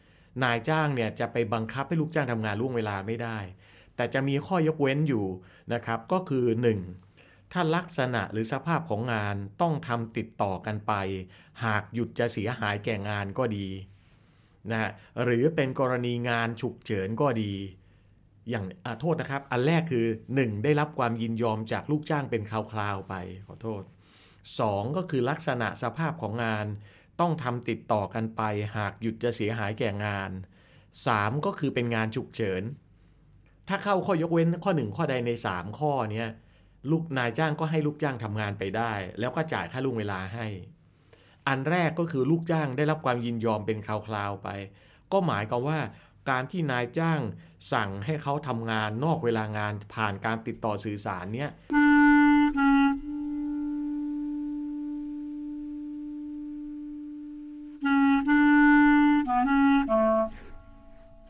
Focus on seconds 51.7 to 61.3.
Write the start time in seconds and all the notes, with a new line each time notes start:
51.70 D4
52.53 C#4
52.94 D4
57.81 C#4
58.25 D4
59.25 B3
59.44 C#4
59.86 A3